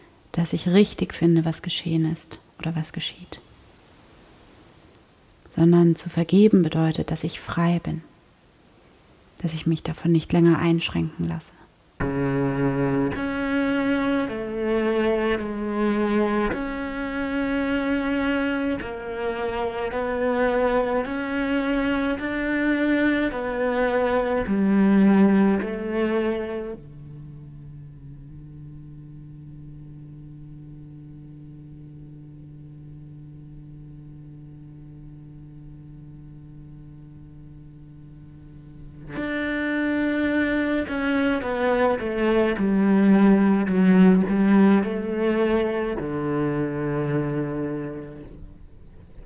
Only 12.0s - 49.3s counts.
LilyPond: \new Staff \with { instrumentName = "cello" } { \time 4/4 \tempo 4 = 53 cis4 cis'4 a4 gis4 | cis'2 ais4 b4 | cis'4 d'4 b4 g4 | a4 d2.~ |
d1~ | d1 | d'4. cis'8 b8 a8 g4 | fis8 g8 a4 d2 | }